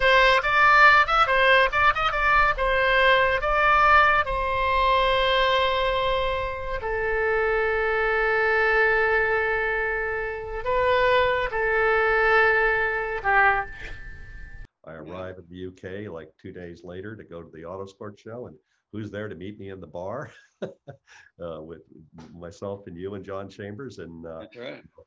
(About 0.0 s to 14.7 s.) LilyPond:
\new Staff \with { instrumentName = "oboe" } { \time 4/4 \tempo 4 = 141 c''4 d''4. e''8 c''4 | d''8 dis''8 d''4 c''2 | d''2 c''2~ | c''1 |
a'1~ | a'1~ | a'4 b'2 a'4~ | a'2. g'4 | }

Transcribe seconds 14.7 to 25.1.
I arrive in the UK like two days later to go to the Auto Sports Show, and who's there to meet me in the bar? uh, with myself and you and John Chambers, and uh, That's right.